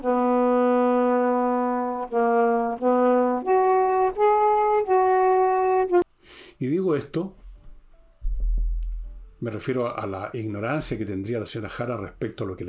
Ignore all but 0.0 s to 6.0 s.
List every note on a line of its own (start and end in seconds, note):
0.00 2.07 B3
2.08 2.77 A#3
2.78 3.42 B3
3.42 4.11 F#4
4.16 4.83 G#4
4.83 5.87 F#4
5.87 6.02 F4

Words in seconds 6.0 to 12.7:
Y digo esto me refiero a la ignorancia que tendría la señora Jara respecto a lo que el